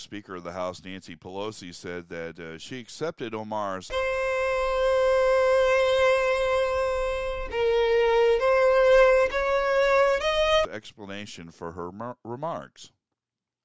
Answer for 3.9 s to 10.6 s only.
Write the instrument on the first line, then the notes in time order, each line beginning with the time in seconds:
violin
3.90 C5
7.51 A#4
8.39 C5
9.31 C#5
10.20 D#5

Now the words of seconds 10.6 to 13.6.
explanation for her mar- remarks.